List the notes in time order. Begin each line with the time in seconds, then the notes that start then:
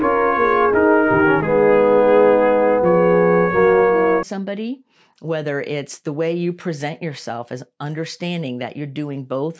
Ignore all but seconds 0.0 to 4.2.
0.00 C#4 F4 A#4 C#5
0.36 A#3 G#4
0.71 D#4 A#4
1.06 D#3 G4
1.25 C#4
1.41 G#3 B3 D#4 G#4
2.81 F3 G#4 C#5
3.51 F#3 A#3 F#4
3.89 E4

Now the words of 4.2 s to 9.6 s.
somebody, whether it's the way you present yourself as understanding that you're doing both